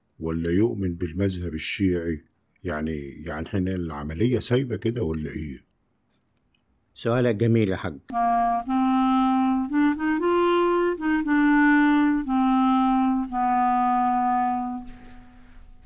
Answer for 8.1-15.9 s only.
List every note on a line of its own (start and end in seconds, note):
8.10 8.62 A#3
8.65 9.69 C4
9.69 9.95 D4
9.95 10.19 D#4
10.19 10.96 F4
10.97 11.23 D#4
11.23 12.24 D4
12.24 13.27 C4
13.28 14.84 B3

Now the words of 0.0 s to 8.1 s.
ولا يؤمن بالمذهب الشيعي؟ يعني يعني إحنا العملية سايبة كده ولا إيه؟ سؤالك جميل يا حاج.